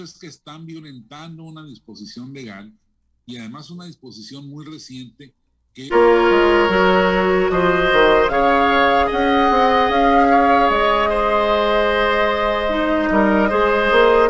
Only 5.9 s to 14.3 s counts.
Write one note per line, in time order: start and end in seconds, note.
5.90 6.30 A#3
5.90 6.69 F4
5.90 7.51 A#4
5.90 7.50 C#5
6.30 6.69 G#3
6.69 7.49 F#3
6.69 8.29 F#4
7.50 7.90 F3
7.50 8.32 C5
7.50 8.28 D#5
7.92 8.29 D#3
8.28 9.09 C#3
8.28 12.69 G#4
8.28 9.06 C#5
8.28 9.08 F5
9.06 9.50 C#4
9.06 10.26 D#5
9.06 9.90 F#5
9.50 9.89 C4
9.89 10.69 C#4
9.89 10.69 F5
10.30 11.09 C#5
10.69 13.10 G#3
10.69 14.29 D#5
11.09 13.09 C5
12.69 13.49 D#4
13.10 13.50 G3
13.10 13.49 A#4
13.49 13.91 G#3
13.49 14.29 G#4
13.49 14.29 C5
13.91 14.29 A#3